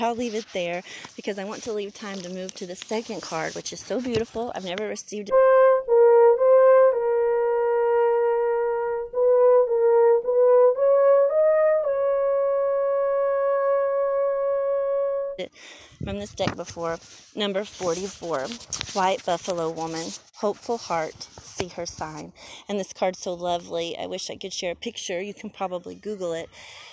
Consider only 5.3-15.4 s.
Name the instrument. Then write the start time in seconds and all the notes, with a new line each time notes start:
horn
5.30 C5
5.87 A#4
6.37 C5
6.92 A#4
9.13 B4
9.67 A#4
10.24 B4
10.75 C#5
11.29 D#5
11.84 C#5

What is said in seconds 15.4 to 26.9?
it from this deck before. Number 44, White Buffalo Woman, Hopeful Heart, See Her Sign. And this card's so lovely. I wish I could share a picture. You can probably Google it.